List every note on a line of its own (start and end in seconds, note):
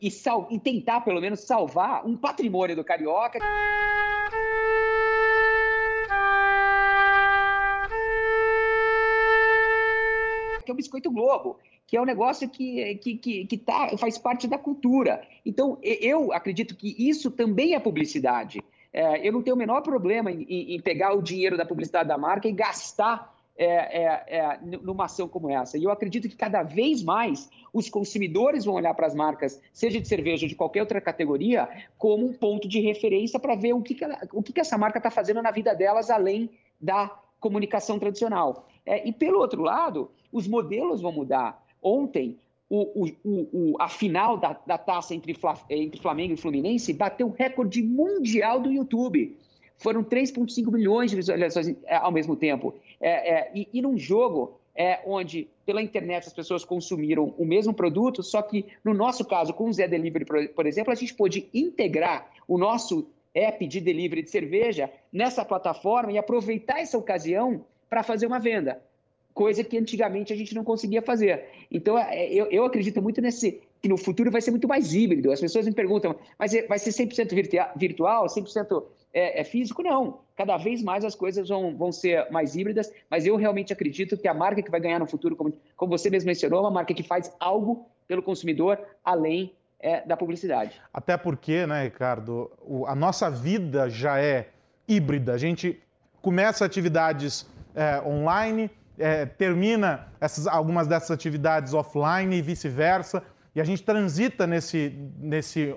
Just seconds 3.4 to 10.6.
3.40 4.30 G#4
4.31 6.08 A4
6.08 7.87 G4
7.90 10.58 A4